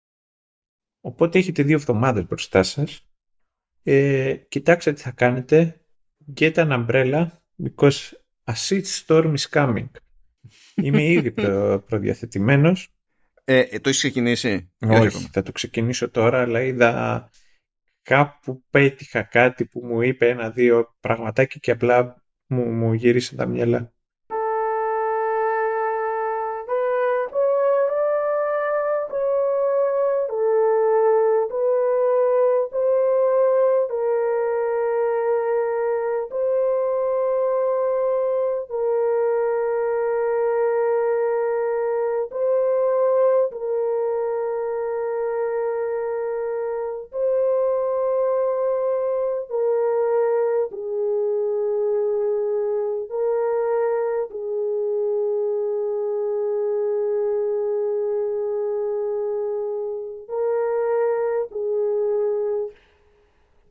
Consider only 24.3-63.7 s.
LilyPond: \new Staff \with { instrumentName = "horn" } { \time 4/4 \tempo 4 = 50 a'2 b'8 cis''8 d''4 | cis''4 a'4 b'4 c''4 | ais'2 c''2 | ais'2. c''4 |
ais'2. c''4~ | c''4 ais'4 gis'2 | ais'4 gis'2.~ | gis'2 ais'4 gis'4 | }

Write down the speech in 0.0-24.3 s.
οπότε έχετε δύο εβδομάδες μπροστά σας ε, κοιτάξτε τι θα κάνετε. Get an umbrella because a shit storm is coming. Είμαι ήδη προ, προδιαθετημένος. Ε, ε, το έχεις ξεκινήσει; ή Όχι, ακόμα; θα το ξεκινήσω τώρα, αλλά είδα κάπου πέτυχα κάτι που μου είπε ένα-δύο πραγματάκια και απλά μου, μου γύρισαν τα μυαλά.